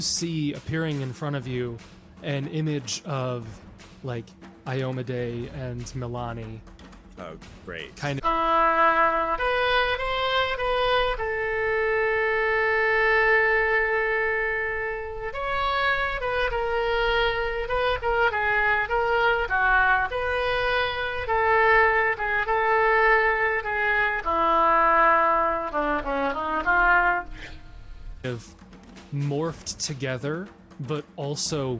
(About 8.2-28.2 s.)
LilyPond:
\new Staff \with { instrumentName = "oboe" } { \time 4/4 \tempo 4 = 101 e'2 b'4 c''4 | b'4 a'2.~ | a'1 | cis''4. b'8 ais'2 |
b'8 ais'8 gis'4 ais'4 fis'4 | b'2 a'4. gis'8 | a'2 gis'4 e'4~ | e'4. d'8 cis'8 dis'8 f'4 | }